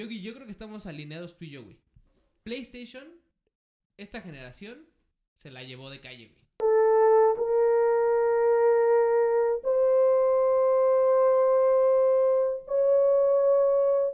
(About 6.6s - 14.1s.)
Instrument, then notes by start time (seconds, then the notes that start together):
horn
6.60 A4
7.37 A#4
9.63 C5
12.67 C#5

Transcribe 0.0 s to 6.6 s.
yo creo que estamos alineados tú y yo, güey. PlayStation, esta generación, se la llevó de calle, güey.